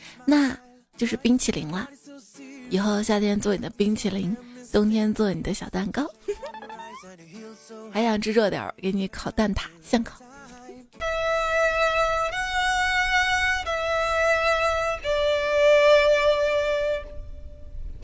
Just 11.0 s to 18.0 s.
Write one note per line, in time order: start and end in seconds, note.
11.00 12.31 E5
12.31 13.65 F#5
13.65 14.98 E5
15.03 17.03 D5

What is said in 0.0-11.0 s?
那就是冰淇淋了。以后夏天做你的冰淇淋，冬天做你的小蛋糕。还想吃热点儿，给你烤蛋挞，现烤。